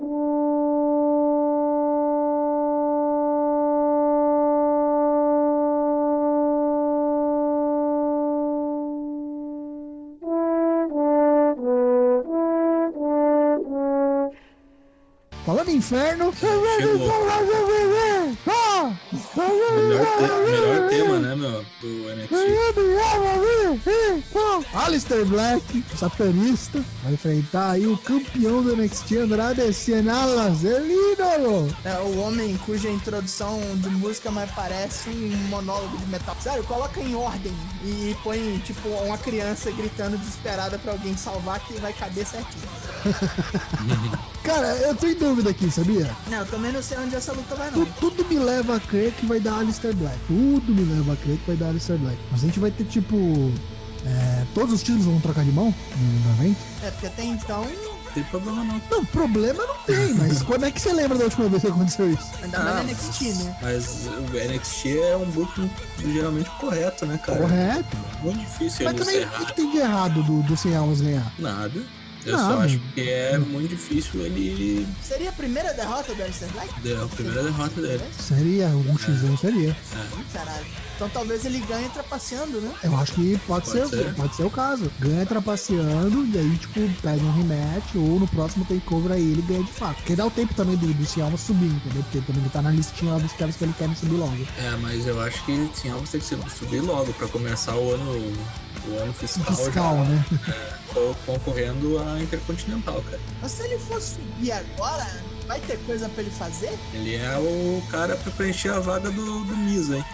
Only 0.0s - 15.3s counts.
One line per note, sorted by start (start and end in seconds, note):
0.00 10.21 D4
10.21 10.89 E4
10.89 11.56 D4
11.56 12.24 B3
12.24 12.92 E4
12.94 13.62 D4
13.64 14.32 C#4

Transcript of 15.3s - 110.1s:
Falando em inferno. Chegou. Melhor, te- melhor tema, né, meu? Do NXT. Alistair Black, satanista, vai enfrentar aí o campeão do NXT, Andrade Cien Alas, el ídolo. É o homem cuja introdução de música mais parece um monólogo de metal. Sério, coloca em ordem e põe, tipo, uma criança gritando desesperada pra alguém salvar que vai caber certinho. Cara, eu tô em dúvida aqui, sabia? Não, eu também não sei onde essa luta vai, Tu- não. tudo me leva a crer que vai dar Alistair Black. Tudo me leva a crer que vai dar Alistair Black. Mas a gente vai ter, tipo. é, todos os títulos vão trocar de mão no, evento? É, porque até então, Não tem problema não. Não, problema não tem, mas quando é que você lembra da última vez que aconteceu isso? ainda mais Ah, no NXT, né? Mas o NXT é um booking geralmente correto, né, cara? Correto. Muito difícil Mas também, o que, que tem de errado do, do 100 almas ganhar? Nada. Eu só acho que é muito difícil ele. Seria a primeira derrota do Alistair Black? É a primeira derrota dele. Seria, um X1 seria. Ih, Caralho. Então talvez ele ganhe trapaceando, né? Eu acho que pode, Pode ser, ser. pode ser o caso. Ganha trapaceando e aí, tipo, pede um rematch ou no próximo takeover aí ele ganha de fato. Porque dá o tempo também do, do Cialma subir, entendeu? Porque também ele tá na listinha lá dos caras que ele quer subir logo. É, mas eu acho que você tem que subir logo pra começar o ano, o ano fiscal, Fiscal, já, né? Tô concorrendo a Intercontinental, cara. Mas se ele for subir agora, vai ter coisa pra ele fazer? Ele é o cara pra preencher a vaga do, do Miz, hein?